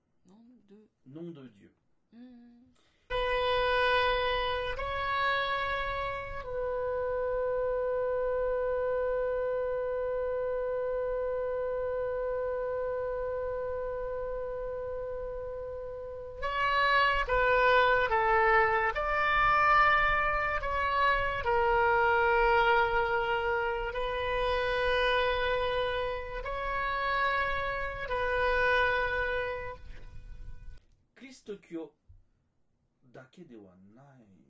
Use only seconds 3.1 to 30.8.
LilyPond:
\new Staff \with { instrumentName = "oboe" } { \time 4/4 \tempo 4 = 72 b'2 cis''2 | b'1~ | b'1~ | b'1 |
cis''4 b'4 a'4 d''4~ | d''4 cis''4 ais'2~ | ais'4 b'2. | cis''2 b'2 | }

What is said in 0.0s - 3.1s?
なんで nom de Dieu。うん。